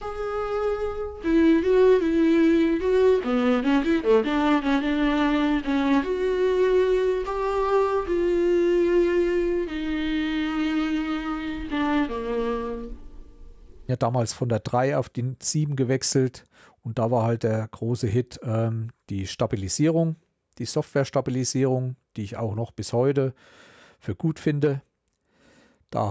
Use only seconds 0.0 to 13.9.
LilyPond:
\new Staff \with { instrumentName = "viola" } { \time 4/4 \tempo 4 = 149 gis'2. e'4 | fis'4 e'2 fis'4 | b4 cis'8 e'8 a8 d'4 cis'8 | d'2 cis'4 fis'4~ |
fis'2 g'2 | f'1 | dis'1~ | dis'4 d'4 ais2 | }